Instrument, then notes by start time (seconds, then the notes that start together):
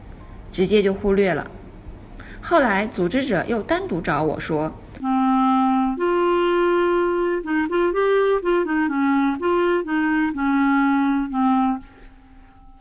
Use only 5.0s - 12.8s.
clarinet
5.00 C4
5.97 F4
7.43 D#4
7.69 F4
7.93 G4
8.42 F4
8.65 D#4
8.88 C#4
9.39 F4
9.84 D#4
10.33 C#4
11.29 C4